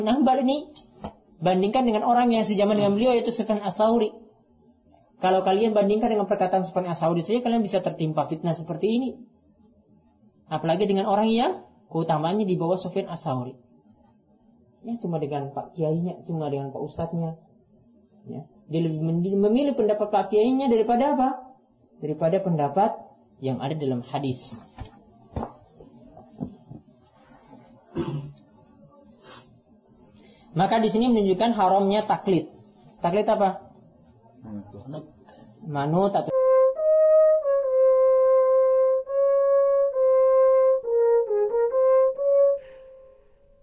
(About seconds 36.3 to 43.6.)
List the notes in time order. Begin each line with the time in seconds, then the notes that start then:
36.30 C5
36.76 D#5
37.42 C#5
37.62 C5
39.06 C#5
39.92 C5
40.83 A#4
41.27 G#4
41.50 A#4
41.70 C5
42.15 C#5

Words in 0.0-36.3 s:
bin Hanbal ini bandingkan dengan orang yang sejaman dengan beliau yaitu Sufyan Asauri. Kalau kalian bandingkan dengan perkataan Sufyan Asauri saja kalian bisa tertimpa fitnah seperti ini. Apalagi dengan orang yang keutamanya di bawah Sufyan Asauri. Ya cuma dengan Pak Kiainya, cuma dengan Pak Ustadznya. Ya, dia lebih memilih pendapat Pak Kiainya daripada apa? Daripada pendapat yang ada dalam hadis. Maka di sini menunjukkan haramnya taklid. Taklid apa? Manut atau